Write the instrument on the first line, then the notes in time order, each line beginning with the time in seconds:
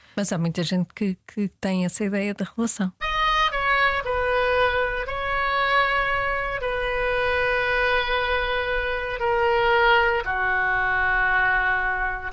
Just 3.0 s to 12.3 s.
oboe
3.00 D#5
3.51 C#5
4.04 B4
5.06 C#5
6.61 B4
9.19 A#4
10.24 F#4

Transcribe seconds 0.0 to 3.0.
Mas há muita gente que, que tem essa ideia da relação.